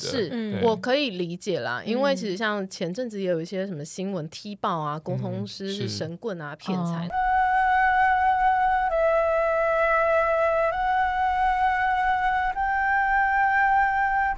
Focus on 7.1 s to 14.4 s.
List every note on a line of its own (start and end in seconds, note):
7.10 8.89 F#5
8.89 10.71 E5
10.71 12.53 F#5
12.54 14.36 G5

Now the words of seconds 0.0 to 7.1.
是，对我可以理解啦，因为其实像前阵子也有一些什么新闻踢爆啊，沟通师是神棍啊、骗财。